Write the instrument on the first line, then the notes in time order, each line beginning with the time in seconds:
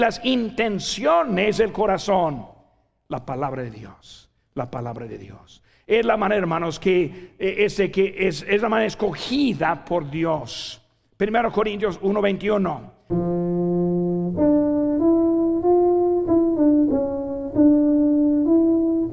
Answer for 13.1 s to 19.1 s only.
tuba
13.10 F3
14.37 D4
14.99 E4
15.62 F4
16.27 E4
16.56 D4
16.90 C#4
17.55 D4
18.45 E4